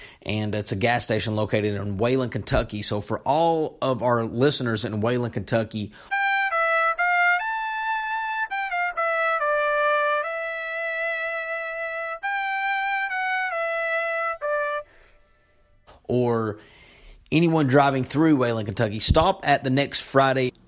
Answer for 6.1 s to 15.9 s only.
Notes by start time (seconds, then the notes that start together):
6.10 G5
6.50 E5
6.97 F5
7.39 A5
8.50 G5
8.70 F5
8.96 E5
9.39 D5
10.23 E5
12.22 G5
13.09 F#5
13.50 E5
14.41 D5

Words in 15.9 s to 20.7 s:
or anyone driving through Wayland, Kentucky, stop at the next Friday